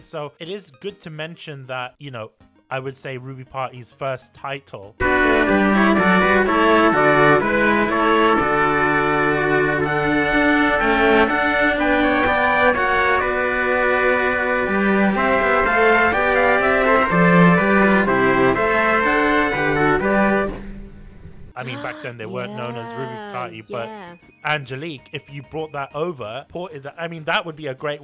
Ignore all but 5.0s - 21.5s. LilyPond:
<<
  \new Staff \with { instrumentName = "trumpet" } { \time 4/4 \tempo 4 = 124 b'4. cis''8 d''4 cis''4 | d''4 b'4 cis''4 d''4~ | d''2 fis''2 | g''4 fis''4 g''2 |
fis''4 d''2.~ | d''4 e''4 f''4 g''8 f''8 | e''4 d''2 c''4 | e''4 fis''2 d''4 | }
  \new Staff \with { instrumentName = "trumpet" } { \time 4/4 fis'4 g'4 a'8 b'8 a'4~ | a'4 b'4 a'2~ | a'4 fis'4 a'2~ | a'2 b'8 cis''8 d''4 |
cis''4 b'2.~ | b'4 c''2 d''4~ | d''8 c''4. b'4 g'4 | c''2 b'8 a'8 b'4 | }
  \new Staff \with { instrumentName = "cello" } { \time 4/4 d'4. e'8 fis'4 e'4 | fis'4 e'2 fis'4~ | fis'2 d'2 | a4 d'2 b4 |
fis'1 | g'2 a'4 g'4~ | g'8 a'16 ais'16 a'4 g'8 f'8 e'4 | a'2 g'8 fis'8 g'4 | }
  \new Staff \with { instrumentName = "cello" } { \time 4/4 b8 a8 g4 fis8 g8 a4 | d4 gis4 a4 d4~ | d2. d'4 | cis'4 d'4 b2 |
ais4 b2. | g4 c'8 b8 a4 b4 | c'4 f4 g4 c4 | a4 d'4 d4 g4 | }
>>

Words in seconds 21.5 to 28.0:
I mean, back then they weren't known as Ruby Party, but yeah. Angelique, if you brought that over, ported that, I mean, that would be a great